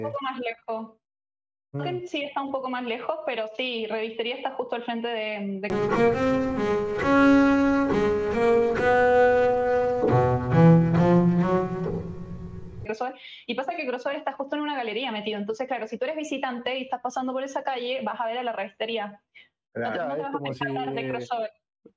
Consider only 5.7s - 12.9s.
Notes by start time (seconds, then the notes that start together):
5.70 G#3
5.94 A#3
6.13 C4
6.57 G#3
7.02 C#4
7.92 G#3
8.33 A#3
8.78 B3
10.10 B2
10.52 E3
10.97 F3
11.42 F#3